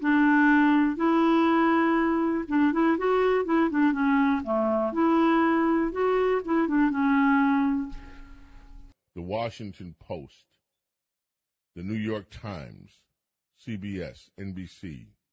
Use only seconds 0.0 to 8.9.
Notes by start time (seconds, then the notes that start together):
0.00 D4
0.96 E4
2.47 D4
2.72 E4
2.97 F#4
3.45 E4
3.70 D4
3.92 C#4
4.43 A3
4.92 E4
5.92 F#4
6.44 E4
6.67 D4
6.90 C#4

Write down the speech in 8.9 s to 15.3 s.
the Washington Post, the New York Times, CBS, NBC,